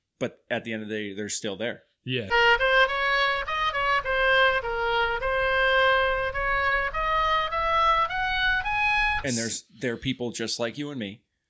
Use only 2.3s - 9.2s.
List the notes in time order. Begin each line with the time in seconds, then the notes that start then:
2.30 A#4
2.59 C5
2.87 C#5
3.46 D#5
3.72 C#5
4.04 C5
4.62 A#4
5.20 C5
6.33 C#5
6.93 D#5
7.51 E5
8.08 F#5
8.64 G#5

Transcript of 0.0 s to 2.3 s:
but at the end of the day they're still there. Yes.